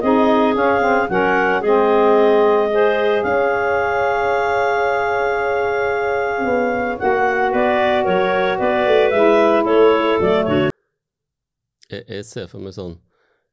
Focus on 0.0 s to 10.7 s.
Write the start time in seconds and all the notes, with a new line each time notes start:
0.00 C4 D#4 G#4 D#5
0.53 C#4 F5
0.80 C4
1.09 F#3 C#4 A#4 F#5
1.60 G#3 C4 G#4 D#5
2.69 G#4 C5
3.22 C#4 C#5 F5
6.45 B3
6.97 A#3 F#4 F#5
7.50 B3 B4 D5
8.03 F#3 A#4 C#5
8.57 B3 B4 D5
8.86 A3
9.09 G#3 E4 E5
9.63 A3 A4 C#5
10.20 F#3 A3 D5
10.44 D3 F#4 C#5